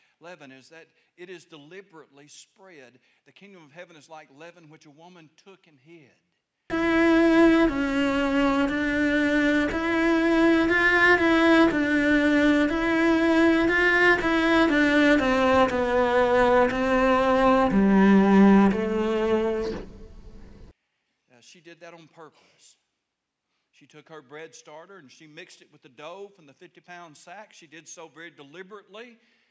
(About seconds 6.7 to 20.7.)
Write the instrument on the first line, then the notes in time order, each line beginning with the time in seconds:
cello
6.70 E4
7.68 C#4
8.68 D4
9.71 E4
10.68 F4
11.18 E4
11.70 D4
12.69 E4
13.68 F4
14.21 E4
14.69 D4
15.19 C4
15.70 B3
16.70 C4
17.71 G3
18.71 A3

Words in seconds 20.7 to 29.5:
Uh, she did that on purpose. She took her bread starter and she mixed it with the dough from the 50 pound sack. She did so very deliberately.